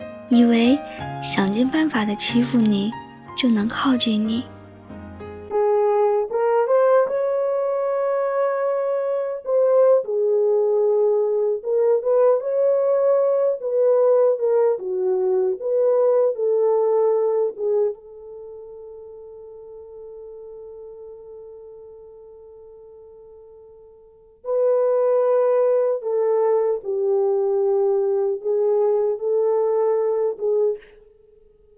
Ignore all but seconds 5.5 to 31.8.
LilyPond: \new Staff \with { instrumentName = "horn" } { \time 4/4 \tempo 4 = 76 gis'4 ais'8 c''8 cis''2~ | cis''4 c''8. gis'2 ais'16~ | ais'16 b'8 cis''4. b'4 ais'8 fis'16~ | fis'8. b'4 a'4. gis'8 a'16~ |
a'1~ | a'1 | b'2 a'4 g'4~ | g'4 gis'4 a'4. gis'8 | }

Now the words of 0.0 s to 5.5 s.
以为想尽办法的欺负你就能靠近你。